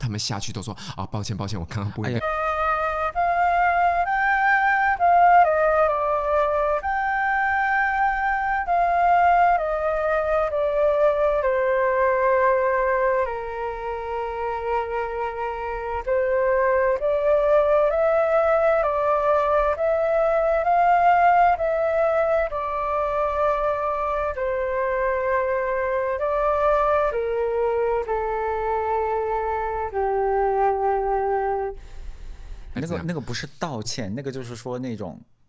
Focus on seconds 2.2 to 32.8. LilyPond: \new Staff \with { instrumentName = "flute" } { \time 4/4 \tempo 4 = 65 dis''4 f''4 g''4 f''8 dis''8 | d''4 g''2 f''4 | dis''4 d''4 c''2 | ais'2. c''4 |
d''4 e''4 d''4 e''4 | f''4 e''4 d''2 | c''2 d''4 ais'4 | a'2 g'2 | }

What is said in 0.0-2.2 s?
他们下去都说啊，抱歉，抱歉，我刚刚不应该。